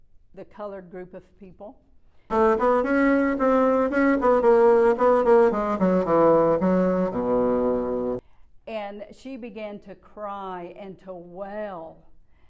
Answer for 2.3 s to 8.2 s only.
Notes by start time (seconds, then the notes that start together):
2.30 A3
2.58 B3
2.83 C#4
3.39 C4
3.90 C#4
4.20 B3
4.41 A#3
4.97 B3
5.24 A#3
5.51 G#3
5.79 F#3
6.04 E3
6.60 F#3
7.11 B2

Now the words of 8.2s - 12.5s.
And she began to cry and to wail.